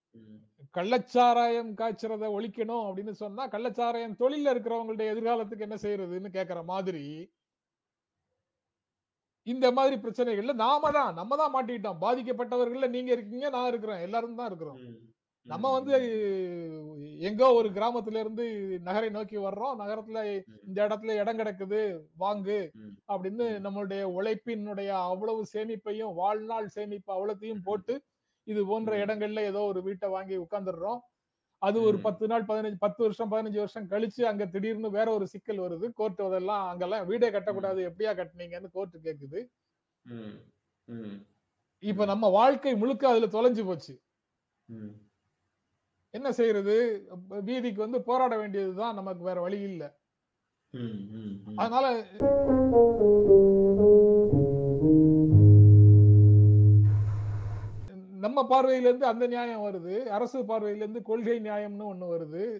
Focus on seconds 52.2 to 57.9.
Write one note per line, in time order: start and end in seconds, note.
52.20 52.46 C#4
52.47 52.72 C4
52.72 52.98 A#3
52.98 53.24 G#3
53.26 53.77 G3
53.77 54.29 G#3
54.31 54.80 C#3
54.80 55.30 D#3
55.30 56.87 G#2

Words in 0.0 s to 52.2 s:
கள்ளச்சாராயம் காய்ச்சறத ஒழிக்கணும் அப்படின்னு சொன்னா கள்ளச்சாராயம் தொழில இருக்கிறவங்களுடைய எதிர்காலத்துக்கு என்ன செய்யறதுன்னு கேக்குற மாதிரி இந்த மாதிரி பிரச்சனைகள்ல நாம தான் நம்ம தான் மாட்டிக்கிட்டோம். பாதிக்கப்பட்டவர்கள்ல நீங்க இருக்கீங்க நான் இருக்கிறேன். எல்லாரும் தான் இருக்கிறோம். நம்ம வந்து எங்கோ ஒரு கிராமத்துல இருந்து நகரை நோக்கி வர்றோம். நகரத்துல இந்த இடத்துல இடம் கிடக்குது வாங்கு. அப்படின்னு நம்மளுடைய உழைப்பினுடைய அவ்வளவு சேமிப்பையும் வாழ்நாள் சேமிப்பு அவ்வளத்தையும் போட்டு இது போன்ற. இடங்கள்ல ஏதோ ஒரு வீட்டை வாங்கி உட்கார்ந்துடுறோம் அது ஒரு. பத்து நாள் பதினஞ்சு பத்து வருஷம் பதினஞ்சு வருஷம் கழிச்சு அங்க திடீர்னு வேற ஒரு சிக்கல் வருது கோர்ட் அதெல்லாம் அங்கெல்லாம் வீடே கட்டக்கூடாது எப்படியா கட்டுனீங்கன்னு கோர்ட் கேக்குது. இப்ப நம்ம வாழ்க்கை முழுக்க அதுல தொலைஞ்சு போச்சு. என்ன செய்யறது வீதிக்கு வந்து போராட வேண்டியதுதான் நமக்கு வேற வழி இல்ல. அதனால